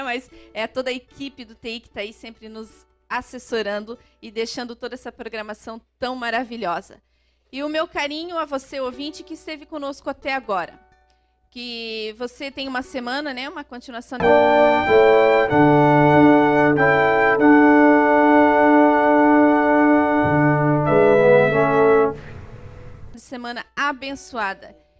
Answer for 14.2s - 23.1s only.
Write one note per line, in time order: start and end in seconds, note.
14.20 14.83 A#3
14.20 14.86 D4
14.20 14.86 D5
14.20 15.49 G5
14.86 15.50 A3
14.86 15.49 E4
14.86 15.48 C#5
15.48 16.13 D3
15.48 16.75 D4
15.48 20.85 A4
15.48 16.75 F#5
16.13 16.76 D4
16.76 17.38 C#4
16.76 17.40 E4
16.76 17.39 G5
17.38 20.22 D4
17.38 21.19 D4
17.38 20.85 F#5
20.23 20.86 D3
20.85 21.51 G#3
20.85 21.49 B4
20.85 22.11 E5
21.20 21.51 B3
21.49 22.14 A3
21.49 22.14 C#4
21.49 22.13 A4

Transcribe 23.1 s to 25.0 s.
de semana abençoada.